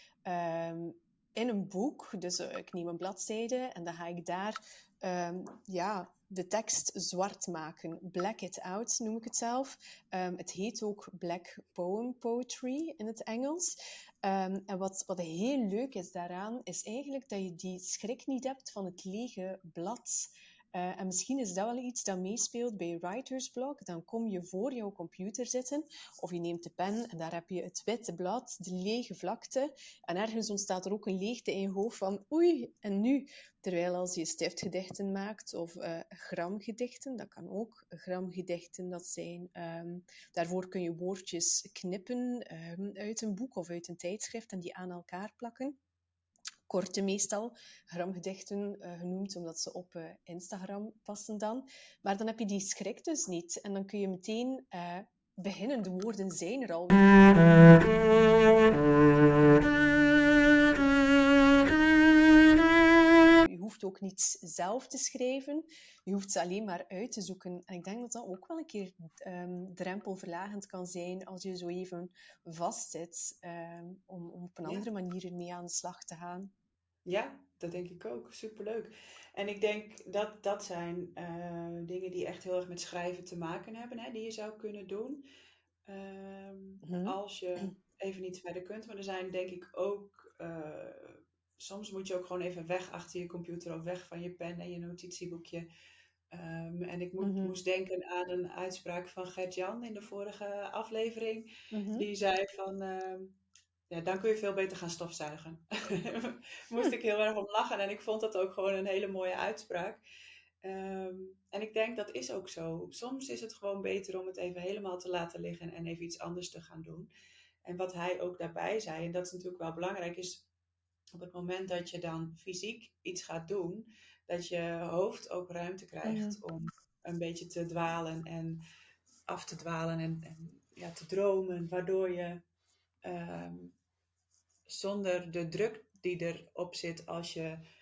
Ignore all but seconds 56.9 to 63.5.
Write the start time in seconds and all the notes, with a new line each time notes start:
56.90 G3
57.35 E3
57.82 A3
58.72 D3
59.62 D4
60.76 C#4
61.69 D#4
62.57 E4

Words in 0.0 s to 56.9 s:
um, in een boek. Dus uh, ik neem een bladzijde en dan ga ik daar um, ja, de tekst zwart maken. Black it out noem ik het zelf. Um, het heet ook Black Poem Poetry in het Engels. Um, en wat, wat heel leuk is daaraan, is eigenlijk dat je die schrik niet hebt van het lege blad. Uh, en misschien is dat wel iets dat meespeelt bij Writer's Block. Dan kom je voor jouw computer zitten, of je neemt de pen en daar heb je het witte blad, de lege vlakte. En ergens ontstaat er ook een leegte in je hoofd van oei, en nu? Terwijl als je stiftgedichten maakt of uh, gramgedichten, dat kan ook. Gramgedichten, dat zijn, um, daarvoor kun je woordjes knippen um, uit een boek of uit een tijdschrift en die aan elkaar plakken korte meestal, gramgedichten uh, genoemd, omdat ze op uh, Instagram passen dan. Maar dan heb je die schrik dus niet. En dan kun je meteen uh, beginnen. De woorden zijn er al.